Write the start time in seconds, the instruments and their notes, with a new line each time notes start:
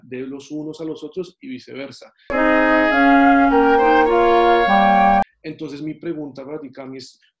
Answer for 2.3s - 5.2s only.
2.30 bassoon C4, clarinet D#4, oboe G#4, flute D#5
2.91 bassoon C#4, clarinet C#4, flute F5
3.50 bassoon A#3, oboe A#4, flute G5
3.78 clarinet D#4, oboe C5
4.05 clarinet F4, oboe C#5, flute F5
4.66 bassoon G3, clarinet A#3, flute G5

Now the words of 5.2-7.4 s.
Entonces, mi pregunta para ti, Cami, es